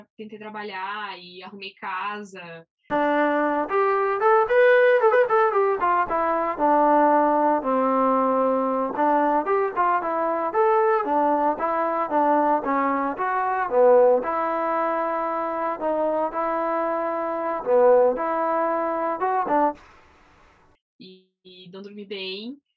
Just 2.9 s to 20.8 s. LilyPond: \new Staff \with { instrumentName = "trombone" } { \time 4/4 \tempo 4 = 114 d'4. g'4 a'8 b'4 | a'16 b'16 a'8 g'8 f'8 e'4 d'4~ | d'4 c'2~ c'8 d'8~ | d'8 g'8 f'8 e'4 a'4 d'8~ |
d'8 e'4 d'4 cis'4 fis'8~ | fis'8 b4 e'2~ e'8~ | e'8 dis'4 e'2~ e'8 | b4 e'2 fis'8 d'8 | }